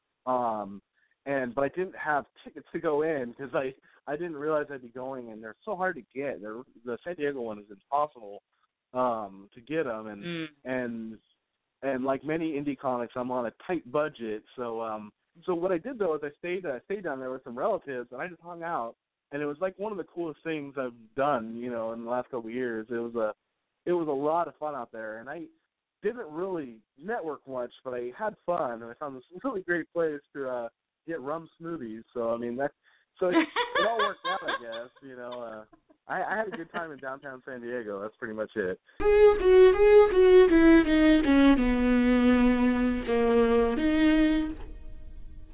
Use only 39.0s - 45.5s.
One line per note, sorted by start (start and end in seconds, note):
39.00 39.37 G#4
39.40 39.73 F#4
39.73 40.10 G#4
40.12 40.48 F#4
40.49 40.85 E4
40.85 41.22 D#4
41.25 41.57 C#4
41.57 43.03 B3
43.07 43.77 A#3
43.77 44.50 D#4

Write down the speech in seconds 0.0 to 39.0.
um and but I didn't have tickets to go in because I I didn't realize I'd be going and they're so hard to get. They're the San Diego one is impossible um to get them and Mm. and and like many indie comics I'm on a tight budget so um so what I did though is I stayed I stayed down there with some relatives and I just hung out and it was like one of the coolest things I've done you know in the last couple of years it was a it was a lot of fun out there and I didn't really network much but I had fun and I found this really great place to uh get rum smoothies so I mean that so it, it all worked out I guess you know uh I, I had a good time in downtown San Diego that's pretty much it